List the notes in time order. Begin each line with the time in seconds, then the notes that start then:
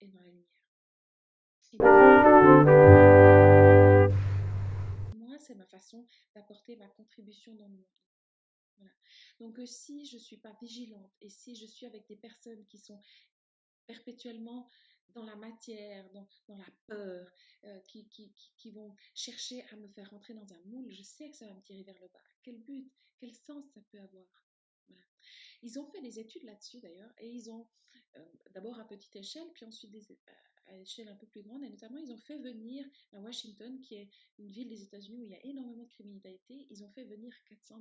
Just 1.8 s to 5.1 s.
1.80 A#3 D4 G4 A#4
2.00 C4
2.21 D4 F#4 A4
2.40 D3 C4
2.63 B3 D4 G4
2.85 G2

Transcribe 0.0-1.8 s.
et dans la lumière. Et